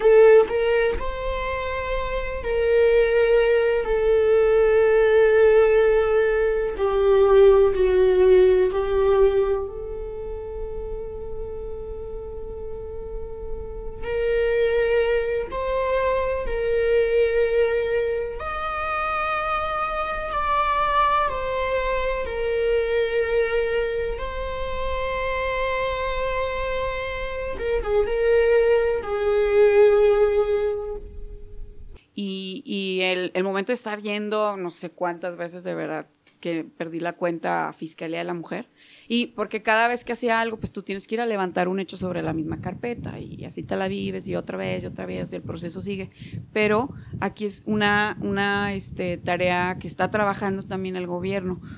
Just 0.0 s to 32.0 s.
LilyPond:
\new Staff \with { instrumentName = "viola" } { \time 4/4 \tempo 4 = 62 a'8 ais'8 c''4. ais'4. | a'2. g'4 | fis'4 g'4 a'2~ | a'2~ a'8 ais'4. |
c''4 ais'2 dis''4~ | dis''4 d''4 c''4 ais'4~ | ais'4 c''2.~ | c''8 ais'16 gis'16 ais'4 gis'2 | }